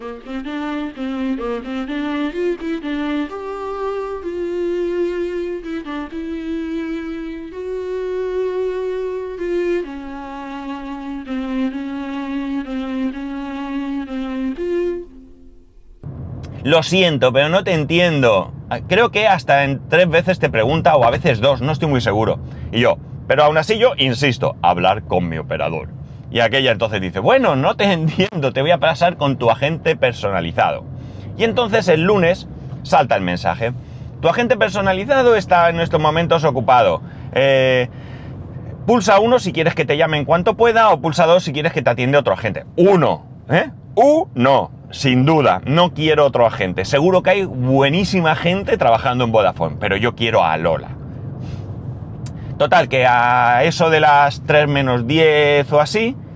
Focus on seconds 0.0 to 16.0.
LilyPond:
\new Staff \with { instrumentName = "viola" } { \time 4/4 \tempo 4 = 128 ais8 c'8 d'4 c'4 ais8 c'8 | d'4 f'8 e'8 d'4 g'4~ | g'4 f'2. | e'8 d'8 e'2. |
fis'1 | f'4 cis'2. | c'4 cis'2 c'4 | cis'2 c'4 f'4 | }